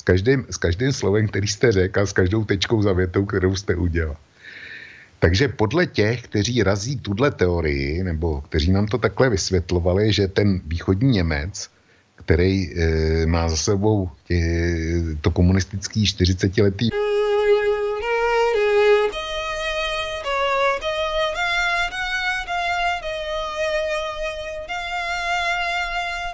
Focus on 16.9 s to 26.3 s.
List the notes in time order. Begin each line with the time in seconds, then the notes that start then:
16.91 G#4
18.01 A#4
18.54 G#4
19.12 D#5
20.24 C#5
20.81 D#5
21.34 F5
21.90 F#5
22.47 F5
23.01 D#5
24.67 F5